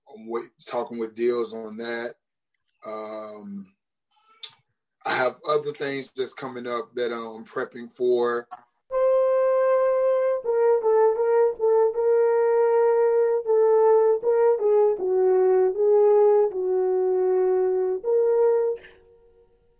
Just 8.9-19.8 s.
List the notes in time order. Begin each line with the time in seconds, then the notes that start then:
8.90 C5
10.44 A#4
10.82 A4
11.16 A#4
11.59 A4
11.93 A#4
13.45 A4
14.22 A#4
14.58 G#4
14.98 F#4
15.74 G#4
16.50 F#4
18.03 A#4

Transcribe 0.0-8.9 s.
I'm wait, talking with deals on that. Um, I have other things that's coming up that I'm prepping for.